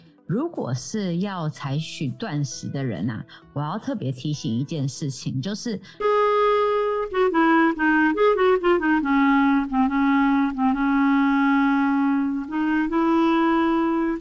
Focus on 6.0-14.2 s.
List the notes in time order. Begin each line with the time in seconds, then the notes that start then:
6.00 G#4
7.11 F#4
7.31 E4
7.75 D#4
8.14 G#4
8.35 F#4
8.60 F4
8.79 D#4
9.01 C#4
9.69 C4
9.87 C#4
10.54 C4
10.73 C#4
12.48 D#4
12.88 E4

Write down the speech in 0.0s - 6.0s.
如果是要采取断食的人啊，我要特别提醒一件事情，就是